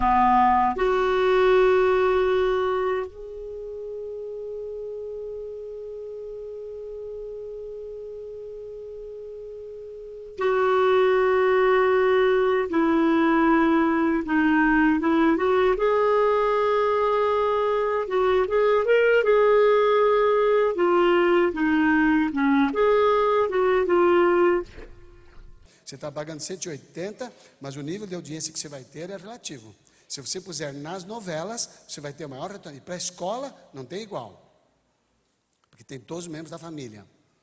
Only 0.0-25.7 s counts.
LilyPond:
\new Staff \with { instrumentName = "clarinet" } { \time 4/4 \tempo 4 = 78 b4 fis'2. | gis'1~ | gis'1~ | gis'4. fis'2~ fis'8~ |
fis'8 e'2 dis'4 e'8 | fis'8 gis'2. fis'8 | gis'8 ais'8 gis'2 f'4 | dis'4 cis'8 gis'4 fis'8 f'4 | }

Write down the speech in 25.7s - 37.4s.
você está pagando 180, mas o nível de audiência que você vai ter é relativo. Se você puser nas novelas, você vai ter maior retorno. E para a escola, não tem igual. Porque tem todos os membros da família.